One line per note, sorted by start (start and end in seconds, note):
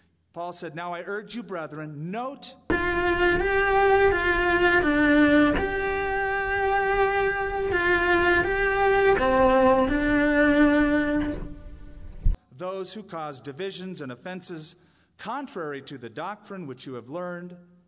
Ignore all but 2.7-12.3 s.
2.70 3.40 F4
3.40 4.11 G4
4.11 4.82 F4
4.82 5.54 D4
5.57 7.72 G4
7.72 8.44 F4
8.44 9.16 G4
9.18 9.88 C4
9.88 11.33 D4